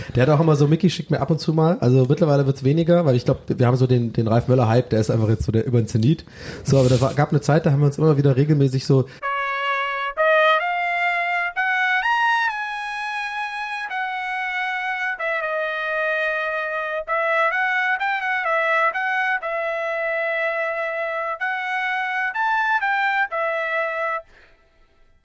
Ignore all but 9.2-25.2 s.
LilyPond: \new Staff \with { instrumentName = "trumpet" } { \time 4/4 \tempo 4 = 128 cis''2 dis''4 f''4~ | f''4 fis''4 ais''4 gis''4~ | gis''2 fis''2~ | fis''8. e''8 dis''2~ dis''8.~ |
dis''8. e''4 fis''4 g''8 fis''8 e''16~ | e''8. fis''4 e''2~ e''16~ | e''2 fis''2 | a''4 g''4 e''2 | }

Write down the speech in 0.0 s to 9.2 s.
Der hat auch immer so, Mickey schickt mir ab und zu mal, also mittlerweile wird's weniger, weil ich glaube, wir haben so den, den Ralf Möller-Hype, der ist einfach jetzt so der über den Zenit. So, aber da war, gab eine Zeit, da haben wir uns immer wieder regelmäßig so